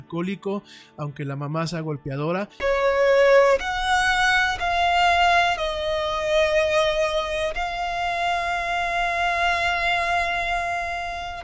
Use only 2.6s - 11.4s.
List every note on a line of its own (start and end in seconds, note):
2.60 3.58 C#5
3.59 4.58 F#5
4.59 5.57 F5
5.57 7.54 D#5
7.54 11.43 F5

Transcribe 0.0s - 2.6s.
alcohólico, aunque la mamá sea golpeadora